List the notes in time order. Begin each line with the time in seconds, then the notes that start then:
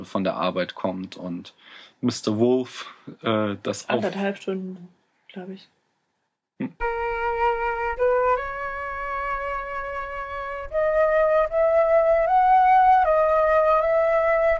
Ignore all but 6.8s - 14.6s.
6.80 A#4
7.97 B4
8.36 C#5
10.70 D#5
11.49 E5
12.27 F#5
13.04 D#5
13.81 E5